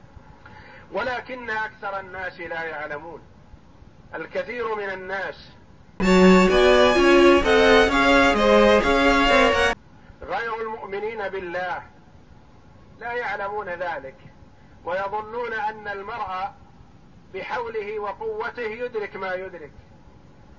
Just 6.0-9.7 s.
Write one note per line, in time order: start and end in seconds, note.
6.00 6.47 F#3
6.00 6.94 F#4
6.00 6.50 C#5
6.00 6.48 A5
6.49 6.96 B3
6.49 6.97 D5
6.49 7.42 G#5
6.94 7.42 C#4
6.94 7.40 F4
6.94 7.44 C#5
7.43 7.87 C4
7.43 7.90 A4
7.43 7.88 D#5
7.43 7.91 F#5
7.87 8.33 C#4
7.87 9.29 G#4
7.87 8.35 C#5
7.87 8.35 F5
8.33 8.80 G#3
8.33 8.83 C5
8.33 8.81 D#5
8.82 9.29 C#4
8.82 9.73 C#5
8.82 9.52 F5
9.29 9.52 C4
9.29 9.73 A#4
9.52 9.73 A#3
9.52 9.73 F#5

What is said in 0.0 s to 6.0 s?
ولكن أكثر الناس لا يعلمون. الكثير من الناس